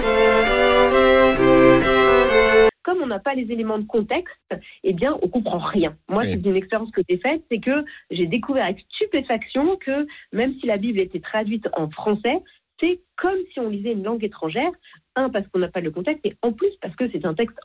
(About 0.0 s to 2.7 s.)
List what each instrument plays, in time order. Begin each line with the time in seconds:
0.00 cello A3, viola A4, violin C5 F5
0.44 cello B3, viola G4, violin D5
0.89 cello C4, violin C5 E5
1.35 cello C3, viola E4, violin G4
1.41 violin C5
1.81 cello C4, viola G4, violin C5 E5
2.06 cello B3
2.27 cello A3, viola A4, violin F#5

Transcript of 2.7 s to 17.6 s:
Comme on n'a pas les éléments de contexte, eh bien, on comprend rien. Moi, Oui. c'est une expérience que j'ai faite, c'est que j'ai découvert avec stupéfaction que même si la Bible était traduite en français, c'est comme si on lisait une langue étrangère. Un, parce qu'on n'a pas le contexte, et en plus parce que c'est un texte